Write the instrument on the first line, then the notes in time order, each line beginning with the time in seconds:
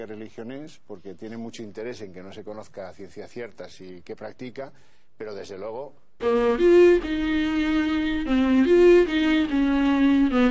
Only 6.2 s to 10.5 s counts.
viola
6.21 A#3
6.58 F4
7.03 D#4
8.26 C4
8.65 F4
9.06 D#4
9.50 C#4
10.31 B3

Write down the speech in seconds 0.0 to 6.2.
qué religión es, porque tiene mucho interés en que no se conozca a ciencia cierta si qué practica, pero desde luego,